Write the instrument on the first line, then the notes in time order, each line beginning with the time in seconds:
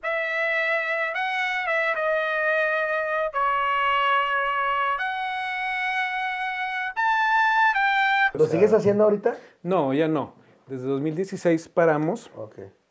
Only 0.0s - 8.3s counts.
trumpet
0.03 E5
1.14 F#5
1.66 E5
1.95 D#5
3.32 C#5
4.98 F#5
6.95 A5
7.74 G5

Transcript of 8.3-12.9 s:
o ¿lo sea, sigues haciendo ahorita? No, ya no. Desde 2016 paramos Ok.